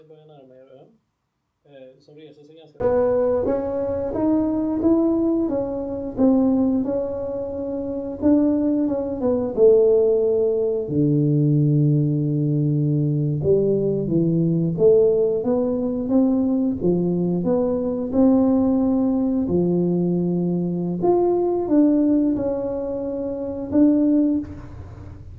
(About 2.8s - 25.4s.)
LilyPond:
\new Staff \with { instrumentName = "tuba" } { \time 4/4 \tempo 4 = 89 b4 cis'4 dis'4 e'4 | cis'4 c'4 cis'2 | d'4 cis'8 b8 a2 | d2.~ d8. g16~ |
g8. e4 a4 b4 c'16~ | c'8. f4 b4 c'4~ c'16~ | c'8. f2~ f16 f'4 | d'4 cis'2 d'4 | }